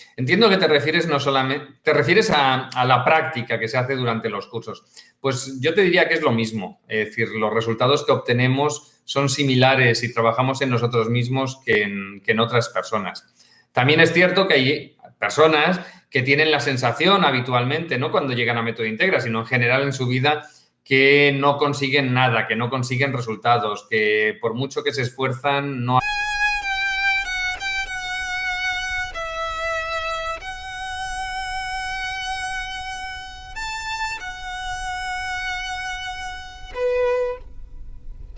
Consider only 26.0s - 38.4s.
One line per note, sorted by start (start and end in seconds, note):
26.00 26.62 G#5
26.62 27.24 G5
27.24 27.56 F#5
27.60 27.86 G5
27.86 29.12 F#5
29.13 30.40 E5
30.40 33.55 F#5
33.55 34.18 A5
34.20 36.72 F#5
36.74 37.37 B4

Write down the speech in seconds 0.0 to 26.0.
Entiendo que te refieres no solamente, te refieres a, la práctica que se hace durante los cursos. Pues yo te diría que es lo mismo, es decir, los resultados que obtenemos son similares y trabajamos en nosotros mismos que en otras personas. También es cierto que hay personas que tienen la sensación habitualmente, no cuando llegan a Método Integra, sino en general en su vida, que no consiguen nada, que no consiguen resultados, que por mucho que se esfuerzan no